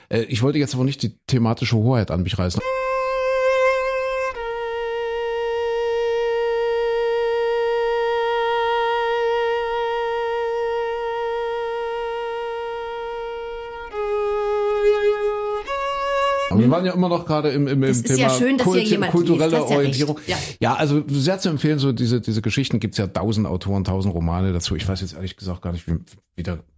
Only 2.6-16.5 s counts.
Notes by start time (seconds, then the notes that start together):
2.60 C5
4.34 A#4
13.90 G#4
15.66 C#5